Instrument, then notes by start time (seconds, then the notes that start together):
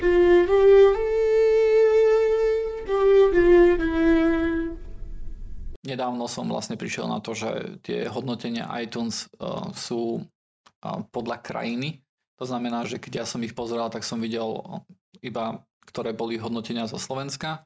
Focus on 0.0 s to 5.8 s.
viola
0.00 F4
0.47 G4
0.94 A4
2.87 G4
3.32 F4
3.79 E4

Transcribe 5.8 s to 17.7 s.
Nedávno som vlastne prišiel na to, že tie hodnotenia iTunes sú podľa krajiny, to znamená, že keď ja som ich pozeral, tak som videl iba, ktoré boli hodnotenia zo Slovenska.